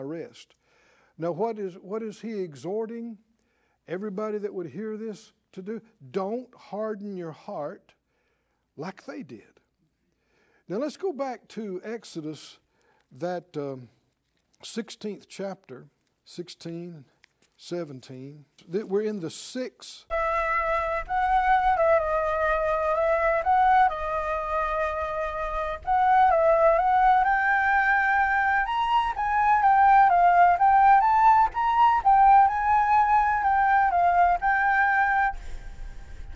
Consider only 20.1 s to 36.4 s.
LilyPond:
\new Staff \with { instrumentName = "flute" } { \time 4/4 \tempo 4 = 126 e''2 fis''4. e''8 | dis''2 e''4 fis''4 | dis''1 | fis''4 e''4 fis''4 g''4~ |
g''2 ais''4 gis''4 | g''4 f''4 g''4 a''4 | ais''4 g''4 gis''2 | g''4 f''4 g''2 | }